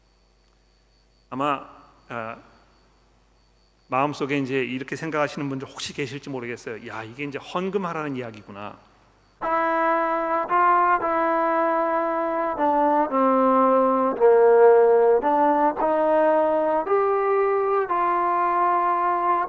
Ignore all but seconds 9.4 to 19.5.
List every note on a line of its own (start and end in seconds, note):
9.42 10.48 E4
10.48 11.00 F4
11.00 12.57 E4
12.57 13.10 D4
13.10 14.16 C4
14.16 15.21 A#3
15.21 15.74 D4
15.80 16.86 D#4
16.86 17.88 G4
17.88 19.48 F4